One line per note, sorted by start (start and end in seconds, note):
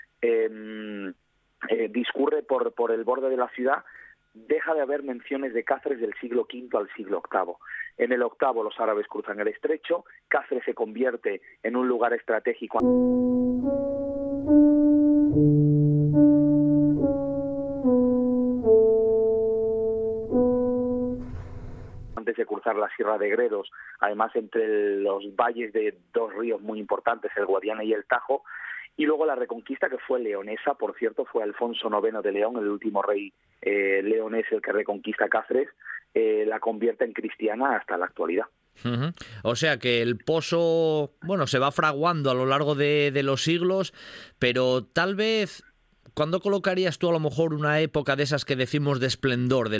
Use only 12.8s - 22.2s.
12.80 13.62 B3
13.62 14.46 C#4
14.46 15.30 D4
15.32 16.13 D3
16.13 16.96 D4
16.99 17.83 C#4
17.83 18.63 B3
18.63 20.29 A3
20.32 21.15 B3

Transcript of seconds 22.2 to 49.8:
antes de cruzar la Sierra de Gredos, además entre los valles de dos ríos muy importantes, el Guadiana y el Tajo, y luego la reconquista que fue leonesa, por cierto, fue Alfonso IX de León, el último rey eh, leonés el que reconquista Cáceres, eh, la convierte en cristiana hasta la actualidad. O sea que el pozo, bueno, se va fraguando a lo largo de, los siglos, pero tal vez ¿Cuándo colocarías tú a lo mejor una época de esas que decimos de esplendor de